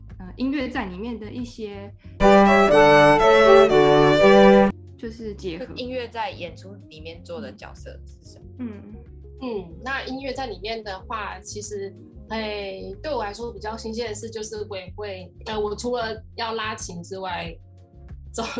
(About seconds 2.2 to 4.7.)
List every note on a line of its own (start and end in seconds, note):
2.20 2.67 G3
2.20 2.71 G4
2.20 2.45 B4
2.20 2.44 D5
2.45 2.67 C#5
2.45 2.70 E5
2.67 3.20 D3
2.67 3.44 A4
2.67 3.17 D5
2.67 3.18 F#5
3.18 3.70 A3
3.18 3.70 C#5
3.18 3.68 E5
3.44 3.67 G4
3.67 4.20 D3
3.67 4.17 F#4
3.67 4.18 A4
3.67 4.69 D5
4.18 4.71 G3
4.18 4.69 G4
4.18 4.68 B4